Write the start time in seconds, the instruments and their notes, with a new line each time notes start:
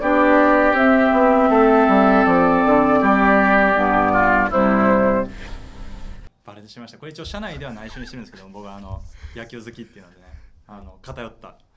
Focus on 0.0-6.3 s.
0.00 bassoon B3, clarinet D4, oboe G4, flute D5
0.72 bassoon C4, clarinet C4, flute E5
1.12 bassoon B3
1.49 bassoon A3, oboe A4
1.88 bassoon G3
2.25 bassoon F3, flute D5
2.65 bassoon D3
3.00 bassoon G3, oboe G4
3.74 bassoon G2, clarinet B3
4.12 oboe F4
4.49 bassoon C3, clarinet G3, oboe E4, flute C5